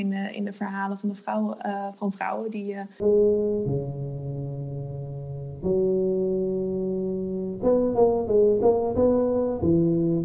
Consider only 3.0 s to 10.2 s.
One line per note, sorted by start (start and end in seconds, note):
3.00 3.66 G#3
3.66 5.63 C#3
5.63 7.60 F#3
7.62 7.95 B3
7.95 8.27 A#3
8.27 8.60 G#3
8.62 8.95 A#3
8.95 9.61 B3
9.61 10.24 E3